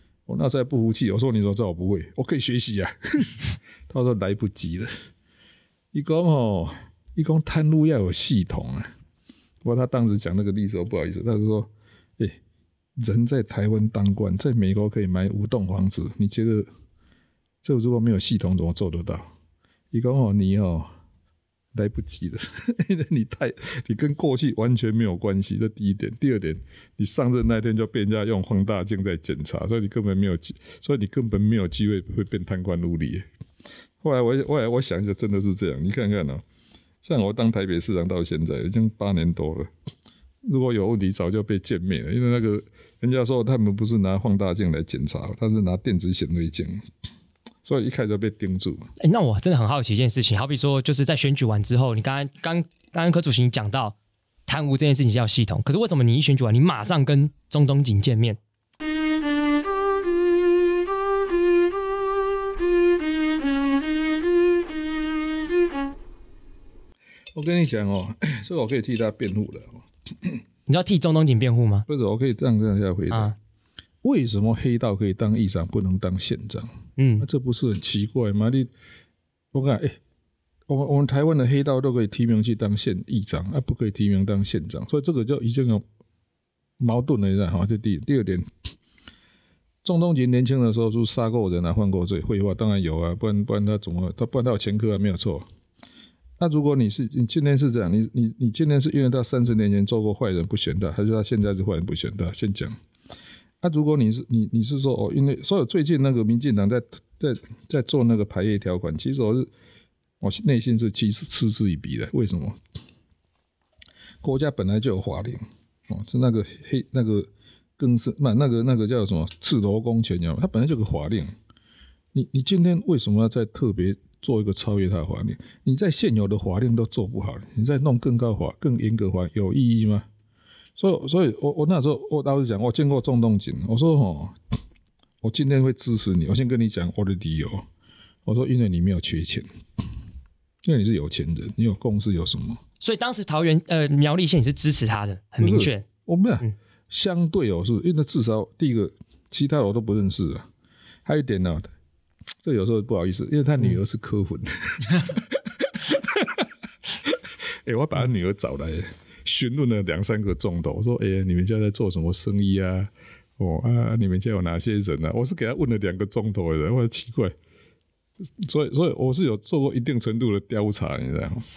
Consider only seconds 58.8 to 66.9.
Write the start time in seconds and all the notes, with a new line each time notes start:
58.80 D#4
59.21 D4
59.63 G4
60.03 F4
60.86 G4
61.29 F4
61.71 G4
62.59 F4
62.99 D#4
63.39 C#4
63.81 D#4
64.21 F4
64.69 D#4
65.49 F4
65.71 C#4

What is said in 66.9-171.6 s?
我跟你讲哦，所以我可以替他辩护的。你要替中东锦辩护吗？不是，我可以这样这样下回答。啊、为什么黑道可以当议长，不能当县长？嗯，那这不是很奇怪吗？你我看，哎、欸。我们我们台湾的黑道都可以提名去当县议长，而不可以提名当县长，所以这个就已经有矛盾了，是吧？哈，这第第二点，钟东锦年轻的时候是杀过人啊，犯过罪，废话当然有啊，不然不然他怎么他不然他有前科啊，没有错。那如果你是你今天是这样，你你你今天是因为他三十年前做过坏人不选他，还是他现在是坏人不选他？先讲。那如果你是你你是说哦，因为所有最近那个民进党在在在做那个排夜条款，其实我是。我内心是其实嗤之以鼻的，为什么？国家本来就有法令，哦，是那个黑那个更是那那个那个叫什么赤头公权，你知道吗？它本来就有个法令，你你今天为什么要再特别做一个超越它的法令？你在现有的法令都做不好，你再弄更高法、更严格法，有意义吗？所以，所以我我那时候我当时讲，我见过钟东锦，我说哦，我今天会支持你，我先跟你讲我的理由，我说因为你没有缺钱。因为你是有钱人，你有公司有什么？所以当时桃园呃苗栗县你是支持他的，很明确。我没有，嗯、相对哦，是因为至少第一个，其他我都不认识啊。还有一点呢，这有时候不好意思，因为他女儿是科粉。哎、我把他女儿找来询问了两三个钟头，我说：“哎、欸，你们家在做什么生意啊？哦啊，你们家有哪些人啊？”我是给他问了两个钟头的人，我说奇怪。所以，所以我是有做过一定程度的调查，你知道？